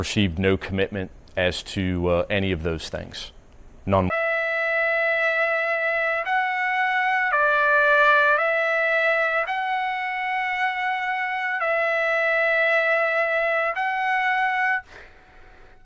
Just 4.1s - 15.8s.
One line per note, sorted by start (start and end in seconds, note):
4.10 6.24 E5
6.25 7.31 F#5
7.31 8.37 D5
8.37 9.44 E5
9.47 11.60 F#5
11.60 13.74 E5
13.75 14.82 F#5